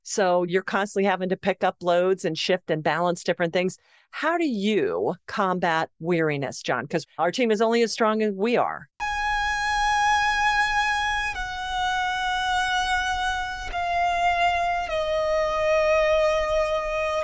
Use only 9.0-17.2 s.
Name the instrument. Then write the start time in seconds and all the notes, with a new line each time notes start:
violin
9.00 G#5
11.34 F#5
13.72 F5
14.88 D#5